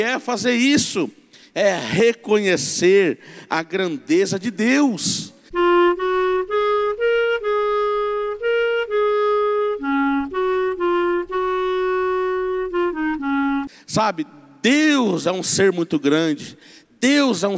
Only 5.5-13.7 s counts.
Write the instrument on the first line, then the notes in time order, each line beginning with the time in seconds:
clarinet
5.53 F4
5.96 F#4
6.47 G#4
6.97 A#4
7.40 G#4
8.40 A#4
8.87 G#4
9.79 C#4
10.30 F#4
10.76 F4
11.29 F#4
12.70 F4
12.92 D#4
13.18 C#4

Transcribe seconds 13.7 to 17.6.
Sabe, Deus é um ser muito grande. Deus é um